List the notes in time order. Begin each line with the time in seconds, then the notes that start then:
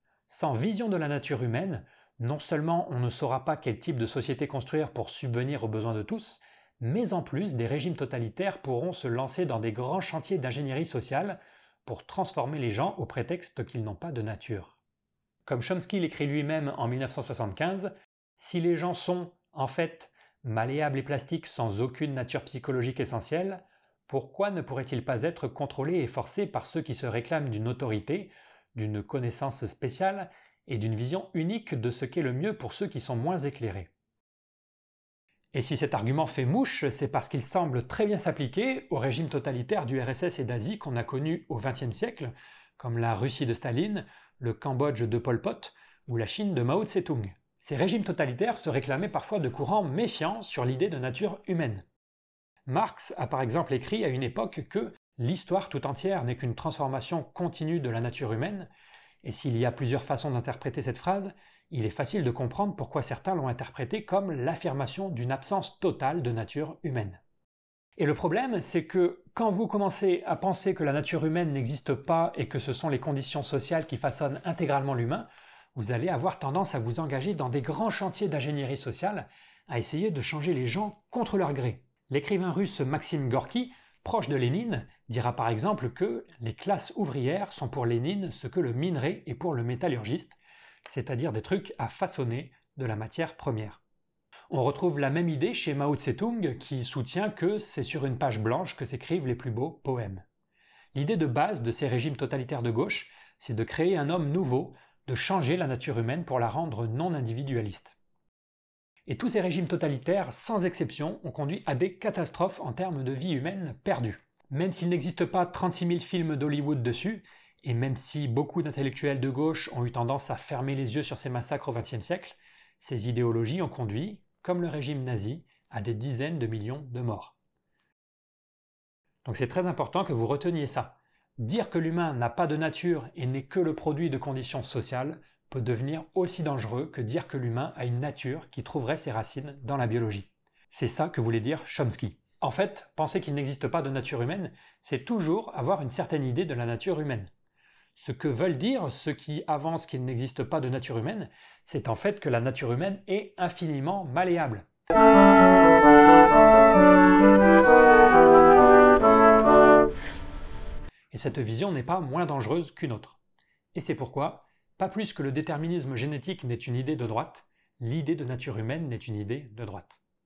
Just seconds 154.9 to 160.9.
154.90 A3 C#4 A4 E5
155.12 G3
155.38 F#3
155.60 E3
155.80 D3 D4 F#5
156.04 E3
156.28 D3 A3 E5
156.51 C#3
156.73 F#3 D4 D5
156.95 C#5
157.18 G3 B4
157.39 E4 G4
157.61 D#3 B3 F#4
157.88 A4
158.10 E3 G4
158.32 E4
158.54 B2 D4
158.98 C#3 A3 E4 A4
159.42 D3 D4 F#4